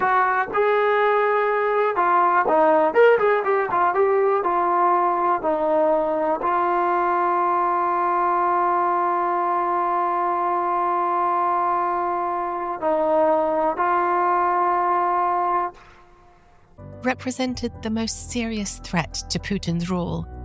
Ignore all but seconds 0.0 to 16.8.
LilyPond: \new Staff \with { instrumentName = "trombone" } { \time 4/4 \tempo 4 = 122 fis'4 gis'2. | f'4 dis'4 ais'8 gis'8 g'8 f'8 | g'4 f'2 dis'4~ | dis'4 f'2.~ |
f'1~ | f'1~ | f'2 dis'2 | f'1 | }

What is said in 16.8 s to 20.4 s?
represented the most serious threat to Putin's rule